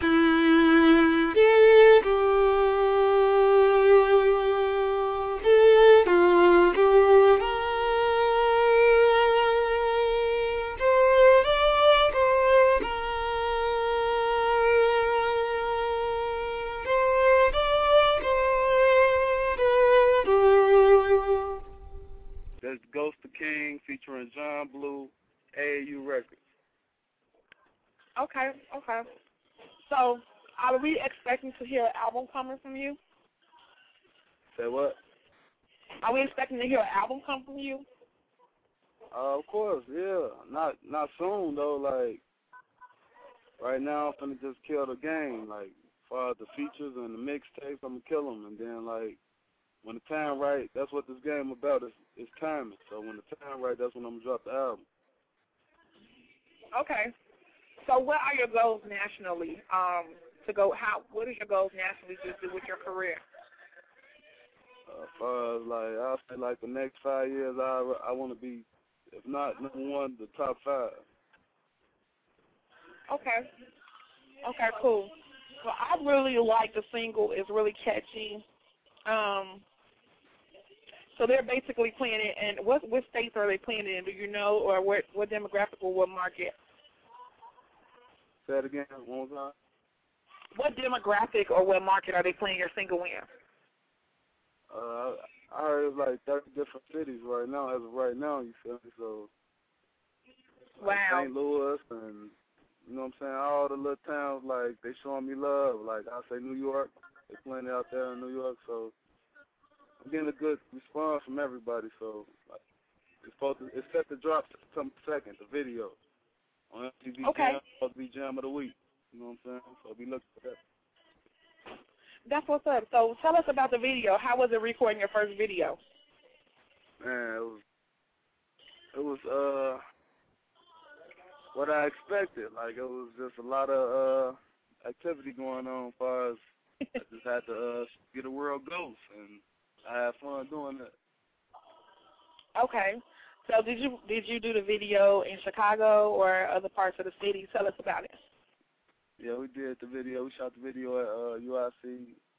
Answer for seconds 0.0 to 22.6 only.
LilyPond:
\new Staff \with { instrumentName = "violin" } { \time 4/4 \tempo 4 = 89 e'2 a'4 g'4~ | g'1 | a'4 f'4 g'4 ais'4~ | ais'1 |
c''4 d''4 c''4 ais'4~ | ais'1~ | ais'4 c''4 d''4 c''4~ | c''4 b'4 g'2 | }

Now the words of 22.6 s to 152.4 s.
That's Ghost the King featuring John Blue, AAU Records. Okay, okay. So are we expecting to hear an album coming from you? Say what? Are we expecting to hear an album come from you? Uh, of course, yeah. Not not soon though. Like right now, I'm gonna just kill the game. Like far as the features and the mixtapes, I'm gonna kill them. And then like when the time right, that's what this game about. It's, it's timing. So when the time right, that's when I'm gonna drop the album. Okay. So what are your goals nationally? Um, to go how? What are your goals nationally to do with your career? As far as like I'll say like the next five years, I I want to be, if not number one, the top five. Okay. Okay, cool. Well, I really like the single. It's really catchy. Um, so they're basically playing it, and what what states are they playing it in? Do you know, or what what demographic or what market? Say it again, one more time. What demographic or what market are they playing your single in? Uh, I heard it's like 30 different cities right now, as of right now, you feel me? So, like Wow. St. Louis and, you know what I'm saying, all the little towns, like, they showing me love. Like, I say New York, they playing it out there in New York, so I'm getting a good response from everybody, so, like, it's supposed to, it's set to drop some second, the video, on MTV Okay. Jam, supposed to be Jam of the Week, you know what I'm saying? So be looking for that. That's what's up. So tell us about the video. How was it recording your first video? Man, it was it was uh what I expected. Like it was just a lot of uh activity going on as far as I just had to uh get a world ghost and I had fun doing it. Okay. So did you did you do the video in Chicago or other parts of the city? Tell us about it. Yeah, we did the video. We shot the video at uh UIC